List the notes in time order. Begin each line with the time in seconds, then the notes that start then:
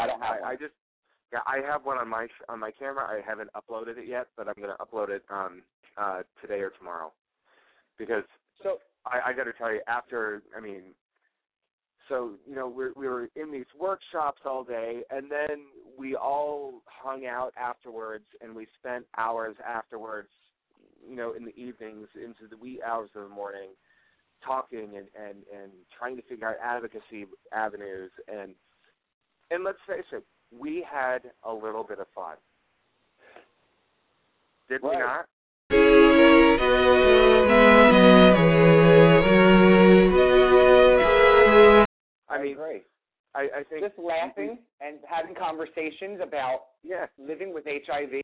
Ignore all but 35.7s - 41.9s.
35.70 C#4 E4 G#4 C#5
36.15 A#4
36.57 B3 F#4 B4 D#5
37.04 A3
37.43 G#3 B3 E5
37.90 F#3 D#5
38.33 E3 G#4 C#5
39.20 F#3 A#4
39.26 F#4
40.09 B3 B4 D#5
40.97 A#3 G#4 E5
41.44 G#3